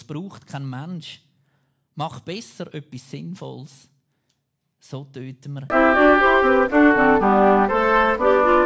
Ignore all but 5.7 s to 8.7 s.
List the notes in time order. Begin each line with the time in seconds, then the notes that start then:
5.70 C4 E4 G4 E5
5.93 D4 F#4 D5
6.18 E4 G4 C5
6.41 C4 B4
6.69 D4 F#4 A4
6.95 D3 C4
7.18 G3 B3 D4 G4
7.67 A3 A4 C5
8.16 B3 D4 G4 D5
8.43 F4